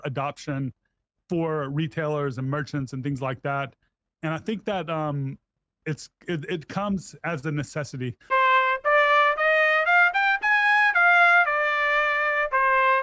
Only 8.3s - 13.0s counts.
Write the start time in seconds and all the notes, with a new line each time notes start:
8.30 C5
8.84 D5
9.36 D#5
9.85 F5
10.13 G5
10.41 G#5
10.94 F5
11.45 D5
12.51 C5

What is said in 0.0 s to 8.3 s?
adoption for retailers and merchants and things like that. And I think that um, it's it, it comes as a necessity.